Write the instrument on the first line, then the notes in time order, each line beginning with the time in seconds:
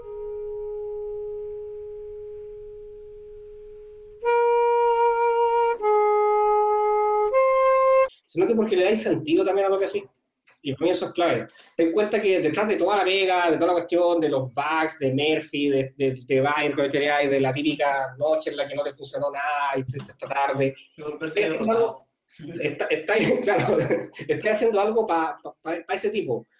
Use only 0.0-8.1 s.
saxophone
0.00 G#4
4.22 A#4
5.79 G#4
7.30 C5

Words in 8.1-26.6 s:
sino que porque le dais sentido también a lo que hacís. Y para mí eso es clave. Ten cuenta que detrás de toda la pega, de toda la cuestión, de los bugs, de Murphy, de, de, de Bayer, que queráis, de la típica noche en la que no te funcionó nada y esta tarde, estáis haciendo algo, está, está, claro, está haciendo algo para pa, pa, pa ese tipo.